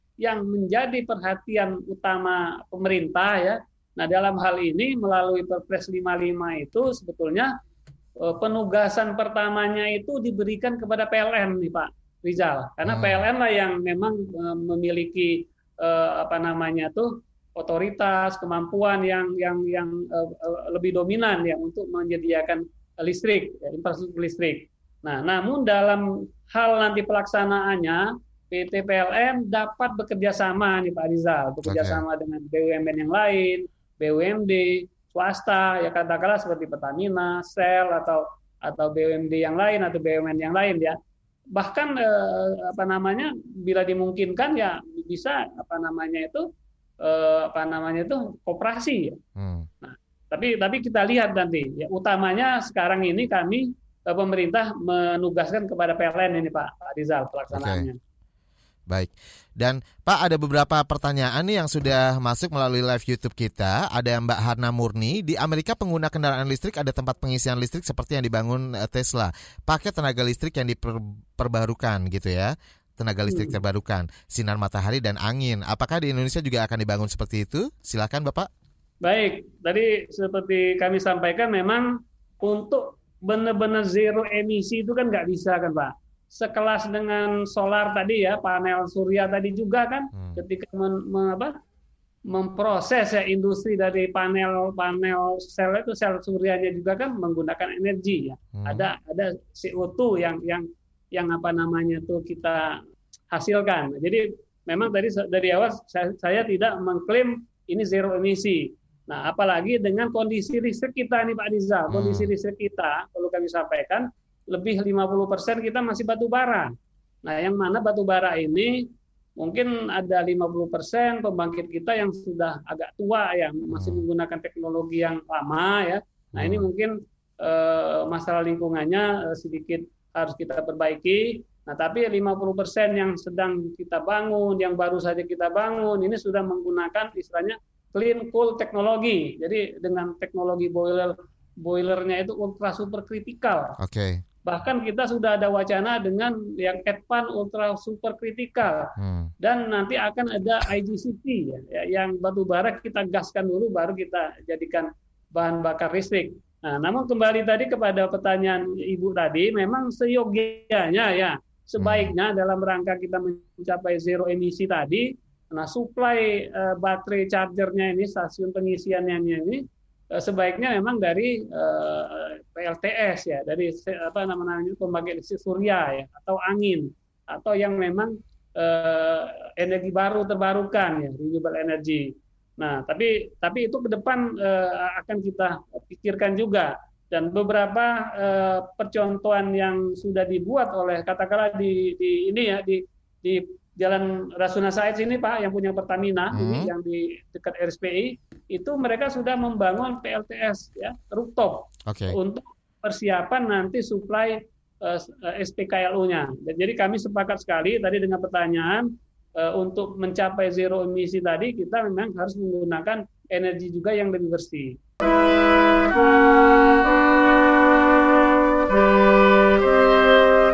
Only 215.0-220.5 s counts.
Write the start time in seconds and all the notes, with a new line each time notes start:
215.00 G#3 E4 B4 E5
215.88 A#3 C#4 F#4 F#5
216.83 B3 D4 D5
218.68 G3 G4 B4
219.60 C4 C5 D#5